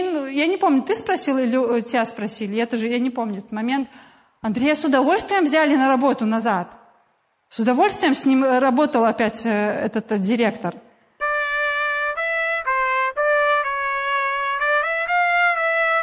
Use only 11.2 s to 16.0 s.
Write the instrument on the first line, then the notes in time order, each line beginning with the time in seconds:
trumpet
11.20 D5
12.16 E5
12.65 C5
13.16 D5
13.63 C#5
14.59 D5
14.82 E5
15.07 F5
15.55 E5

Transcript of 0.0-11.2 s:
ну, я не помню, ты спросил или тебя спросили, я тоже, я не помню этот момент. Андрея с удовольствием взяли на работу назад. С удовольствием с ним работал опять э, этот, этот директор.